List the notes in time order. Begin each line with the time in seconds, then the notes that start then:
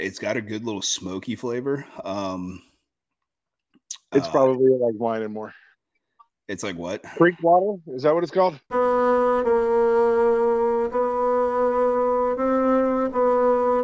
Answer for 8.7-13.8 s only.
8.70 B3
9.44 A#3
10.91 B3
12.36 C4
13.12 B3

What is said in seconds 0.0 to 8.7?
It's got a good little smoky flavor. Um, It's Uh, probably like wine and more. it's like what Creek water is that what it's called?